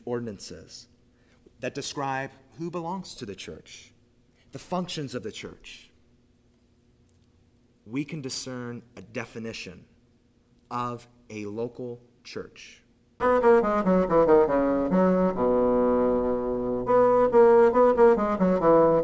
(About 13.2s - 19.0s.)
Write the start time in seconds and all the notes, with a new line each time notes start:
13.20 B3
13.41 A#3
13.61 G#3
13.84 F#3
14.08 E3
14.26 D#3
14.46 C#3
14.90 F#3
15.34 B2
16.85 B3
17.31 A#3
17.72 B3
17.96 A#3
18.16 G#3
18.39 F#3
18.59 E3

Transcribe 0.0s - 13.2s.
ordinances, that describe who belongs to the church, the functions of the church. We can discern a definition of a local church.